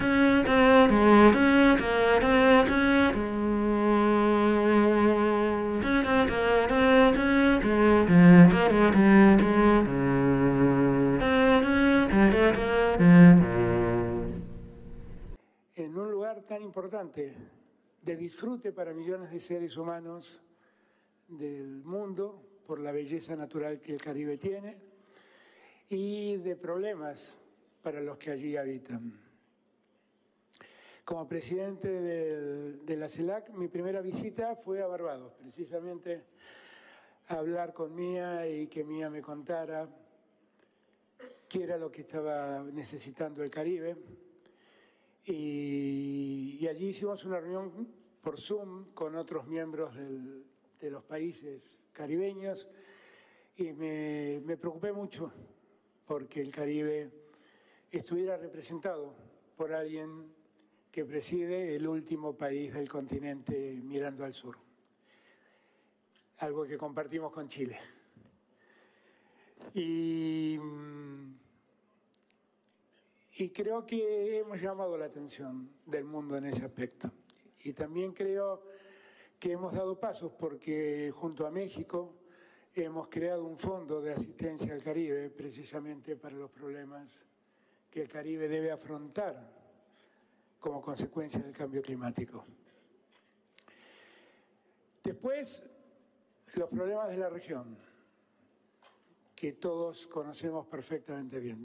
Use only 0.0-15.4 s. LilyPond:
\new Staff \with { instrumentName = "cello" } { \time 4/4 \tempo 4 = 134 cis'4 c'4 gis4 cis'4 | ais4 c'4 cis'4 gis4~ | gis1~ | gis4 cis'8 c'8 ais4 c'4 |
cis'4 gis4 f4 ais8 gis8 | g4 gis4 cis2~ | cis4 c'4 cis'4 g8 a8 | ais4 f4 ais,2 | }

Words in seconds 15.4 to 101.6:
en un lugar tan importante de disfrute para millones de seres humanos del mundo por la belleza natural que el Caribe tiene y de problemas para los que allí habitan. Como presidente de, la CELAC, mi primera visita fue a Barbados, precisamente a hablar con Mía y que Mía me contara qué era lo que estaba necesitando el Caribe y, allí hicimos una reunión por Zoom con otros miembros de los países caribeños y me, me preocupé mucho porque el Caribe estuviera representado por alguien que preside el último país del continente mirando al sur, algo que compartimos con Chile. Y y creo que hemos llamado la atención del mundo en ese aspecto. Y también creo que hemos dado pasos porque junto a México hemos creado un fondo de asistencia al Caribe precisamente para los problemas que el Caribe debe afrontar como consecuencia del cambio climático. Después, los problemas de la región que todos conocemos perfectamente bien.